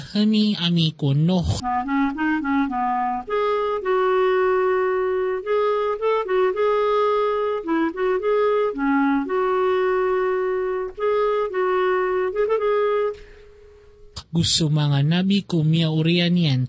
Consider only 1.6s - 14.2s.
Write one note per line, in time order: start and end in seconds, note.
1.60 1.84 B3
1.84 2.11 C#4
2.14 2.40 D#4
2.40 2.68 C#4
2.68 3.23 B3
3.27 3.81 G#4
3.81 5.43 F#4
5.43 5.98 G#4
5.99 6.25 A4
6.25 6.52 F#4
6.53 7.63 G#4
7.63 7.91 E4
7.94 8.19 F#4
8.19 8.73 G#4
8.73 9.25 C#4
9.25 10.90 F#4
10.97 11.50 G#4
11.50 12.32 F#4
12.32 12.46 G#4
12.47 12.58 A4
12.58 13.13 G#4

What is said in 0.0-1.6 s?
lahami ami ko Noh